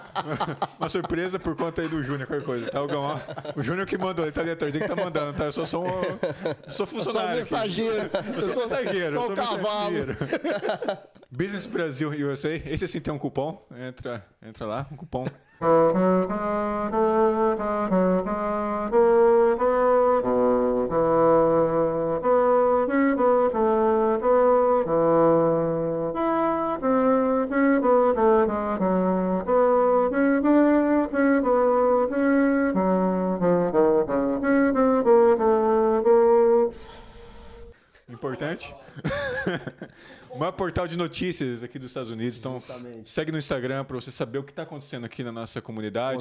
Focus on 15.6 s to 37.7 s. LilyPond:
\new Staff \with { instrumentName = "bassoon" } { \time 4/4 \tempo 4 = 91 e8 fis8 gis4 a4 gis8 fis8 | gis4 ais4 b4 b,4 | e2 b4 cis'8 b8 | a4 b4 e2 |
e'4 c'4 cis'8 b8 a8 gis8 | fis4 b4 cis'8 d'4 cis'8 | b4 cis'4 fis4 f8 dis8 | cis8 cis'8 c'8 ais8 a4 ais4 | }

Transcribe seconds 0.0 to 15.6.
uma surpresa por conta aí do Júnior, qualquer coisa, tá, o Gão, ó. O Júnior que mandou, ele tá ali atrás, ele que tá mandando, tá? Eu só sou um, sou Só funcionário mensageiro. Eu sou mensageiro. Só eu o sou cavalo. mensageiro. Business Brasil USA, esse sim tem um cupom, entra, entra lá, um cupom